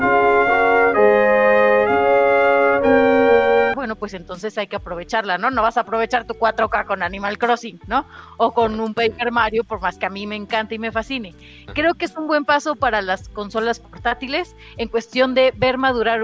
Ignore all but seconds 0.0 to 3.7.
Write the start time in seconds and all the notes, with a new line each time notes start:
0.00 C#4 F4 G#4 F5
0.48 F#4 A#4
0.93 G#3 G#4 C5 D#5
1.86 C#4 C#5 F5
2.80 C4 A#4 G5
3.28 A#3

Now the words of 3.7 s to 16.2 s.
bueno, pues entonces hay que aprovecharla, ¿no? No vas a aprovechar tu 4K con Animal Crossing, ¿no? O con un Paper Mario, por más que a mí me encante y me fascine. Creo que es un buen paso para las consolas portátiles en cuestión de ver madurar